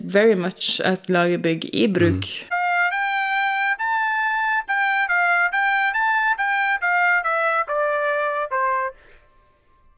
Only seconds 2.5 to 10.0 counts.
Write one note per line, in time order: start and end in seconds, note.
2.50 2.91 F5
2.91 3.77 G5
3.78 4.64 A5
4.67 5.08 G5
5.08 5.51 F5
5.51 5.93 G5
5.93 6.36 A5
6.37 6.80 G5
6.81 7.23 F5
7.23 7.67 E5
7.68 8.51 D5
8.51 8.94 C5